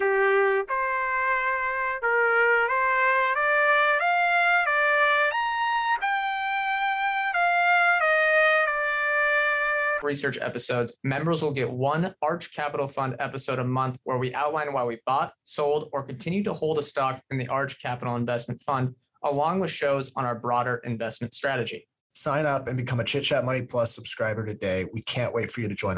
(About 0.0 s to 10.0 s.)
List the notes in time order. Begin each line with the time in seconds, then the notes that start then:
0.00 G4
0.68 C5
2.02 A#4
2.68 C5
3.35 D5
4.00 F5
4.65 D5
5.31 A#5
6.01 G5
7.33 F5
8.00 D#5
8.66 D5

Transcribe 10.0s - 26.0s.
research episodes, members will get one Arch Capital Fund episode a month where we outline why we bought, sold, or continue to hold a stock in the Arch Capital Investment Fund, along with shows on our broader investment strategy. Sign up and become a Chit Chat Money Plus subscriber today. We can't wait for you to join